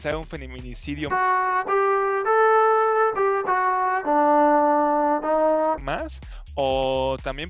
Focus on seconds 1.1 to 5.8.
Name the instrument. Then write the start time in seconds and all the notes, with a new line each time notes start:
trombone
1.10 F#4
1.67 G4
2.25 A4
3.15 G4
3.46 F#4
4.04 D4
5.22 D#4